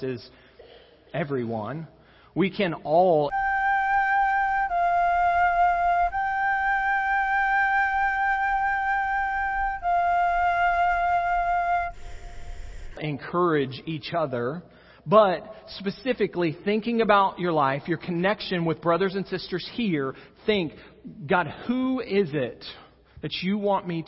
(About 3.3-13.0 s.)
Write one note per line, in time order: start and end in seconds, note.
3.30 4.69 G5
4.69 6.10 F5
6.10 9.81 G5
9.81 11.93 F5